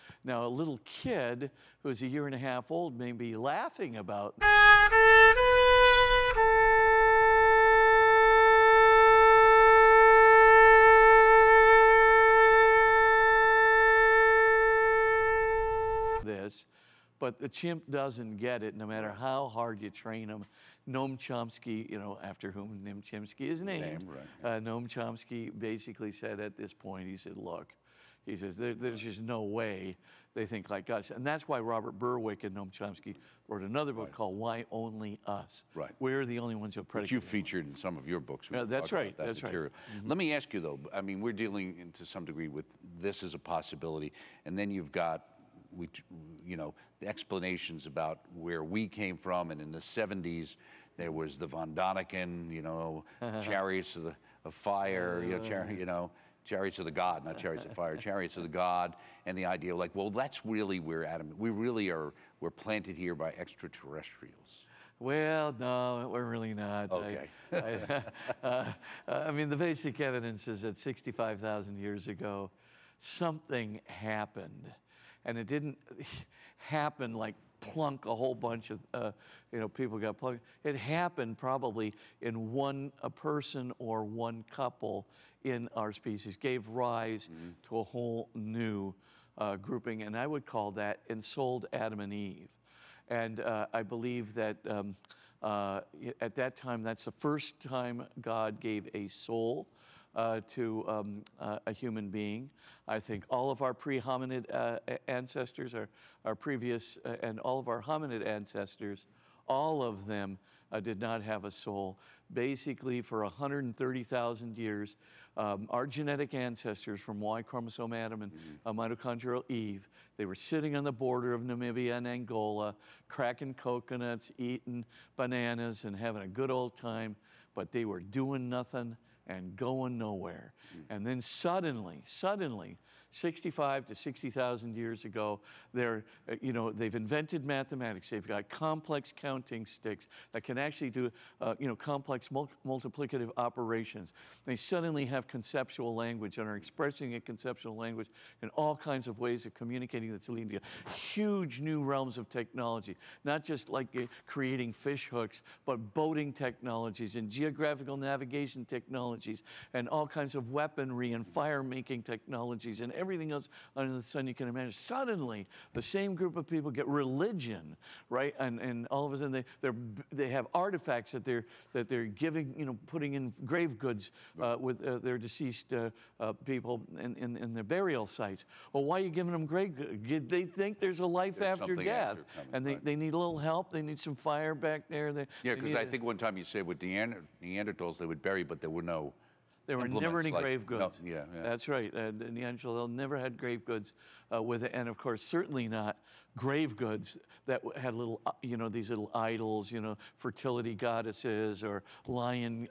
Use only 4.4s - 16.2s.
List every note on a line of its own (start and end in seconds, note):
4.40 4.90 G#4
4.90 5.35 A4
5.35 6.34 B4
6.35 16.19 A4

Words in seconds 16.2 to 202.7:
this, but the chimp doesn't get it no matter how hard you train him. Noam Chomsky, you know, after whom Noam Chomsky is named, Name, right, uh, Noam Chomsky basically said at this point, he said, look, he says, there, there's just no way they think like us. And that's why Robert Berwick and Noam Chomsky wrote another book called Why Only Us? Right. We're the only ones who Which predicate. you featured in some of your books. Yeah, that's right, that that's right. material. Mm-hmm. Let me ask you though. I mean, we're dealing in, to some degree with this as a possibility, and then you've got, we, you know, the explanations about where we came from, and in the '70s there was the von Daniken, you know, chariots of the of fire, you know, char, uh-huh. you know. Chariots of the God, not chariots of fire, chariots of the God, and the idea of like, well, that's really where Adam, we really are, we're planted here by extraterrestrials. Well, no, we're really not. I- Okay. I, uh, I mean, the basic evidence is that 65,000 years ago, something happened. And it didn't happen like plunk a whole bunch of, uh, you know, people got plunked. It happened probably in one a person or one couple in our species, gave rise to a whole new uh, grouping. And I would call that ensouled Adam and Eve. And uh, I believe that um, uh, at that time, that's the first time God gave a soul uh, to um, uh, a human being. I think all of our pre hominid uh, ancestors, our, our previous, uh, and all of our hominid ancestors, all of them uh, did not have a soul. Basically, for 130,000 years, um, our genetic ancestors from Y chromosome Adam and uh, mitochondrial Eve, they were sitting on the border of Namibia and Angola, cracking coconuts, eating bananas, and having a good old time, but they were doing nothing and going nowhere. Mm. And then suddenly, suddenly, 65 to 60,000 years ago, they're, uh, you know, they've invented mathematics. They've got complex counting sticks that can actually do, uh, you know, complex mul- multiplicative operations. They suddenly have conceptual language and are expressing a conceptual language in all kinds of ways of communicating that's leading to huge new realms of technology, not just like uh, creating fish hooks, but boating technologies and geographical navigation technologies and all kinds of weaponry and fire making technologies and everything else under the sun you can imagine. Suddenly, the same group of people get religion, right? And, and all of a sudden they, they're, they have artifacts that they're, that they're giving, you know, putting in grave goods uh, with uh, their deceased uh, uh, people in, in, in their burial sites. Well, why are you giving them grave goods? They think there's a life There's after death. after coming, and they, right. they need a little help. They need some fire back there. They, Yeah, because I a- think one time you said with Neander- Neanderthals they would bury, but there were no There were never any like- grave no, goods. yeah, yeah. That's right. And and Angelo never had grave goods uh, with it. And of course, certainly not grave goods that had little, uh, you know, these little idols, you know, fertility goddesses or lion,